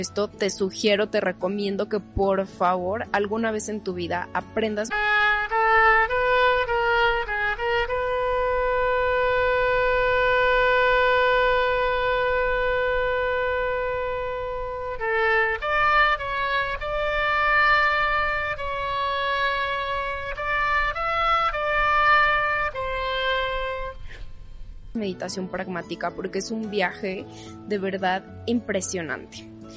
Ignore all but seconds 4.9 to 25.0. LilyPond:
\new Staff \with { instrumentName = "oboe" } { \time 4/4 \tempo 4 = 101 gis'4 a'4 b'4 ais'4 | gis'8 ais'8 b'2.~ | b'1~ | b'1~ |
b'4 a'4 d''4 cis''4 | d''2. cis''4~ | cis''2 d''4 e''4 | d''2 c''2 | }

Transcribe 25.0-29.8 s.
meditación pragmática porque es un viaje de verdad impresionante.